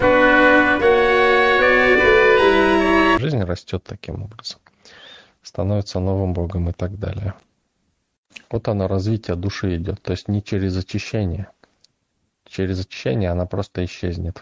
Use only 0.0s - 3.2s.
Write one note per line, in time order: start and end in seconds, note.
0.00 0.79 B3
0.00 0.81 D4
0.00 0.80 F#4
0.00 0.82 B4
0.79 1.58 A#3
0.79 2.40 F#4
0.79 1.98 C#5
0.79 1.61 F#5
1.58 1.98 B3
1.58 2.37 D5
1.98 2.39 A3
1.98 2.78 B4
2.37 3.18 G3
2.37 3.18 E4
2.37 3.17 A#5
2.79 3.18 C#5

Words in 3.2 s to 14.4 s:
жизнь, растет таким образом. Становится новым Богом и так далее. Вот оно, развитие души идет. То есть не через очищение. Через очищение она просто исчезнет